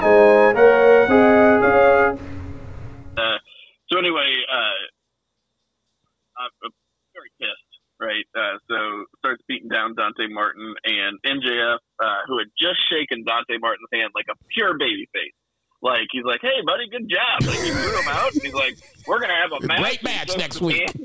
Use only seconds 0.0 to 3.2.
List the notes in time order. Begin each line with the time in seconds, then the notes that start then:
0.00 G#3 D#4 C5 G#5
0.54 A#3 A#4 C#5 F#5
1.07 C4 G#4 D#5
1.60 C#4 C#5 F5